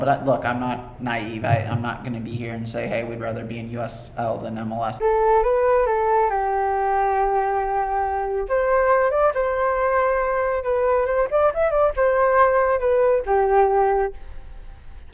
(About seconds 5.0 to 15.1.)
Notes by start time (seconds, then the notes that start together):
5.00 A4
5.42 B4
5.86 A4
6.30 G4
8.48 C5
9.10 D5
9.34 C5
10.63 B4
11.06 C5
11.30 D5
11.53 E5
11.70 D5
11.96 C5
12.79 B4
13.26 G4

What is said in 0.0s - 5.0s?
But I, look, I'm not naive. I, I'm not going to be here and say, hey, we'd rather be in USL than MLS.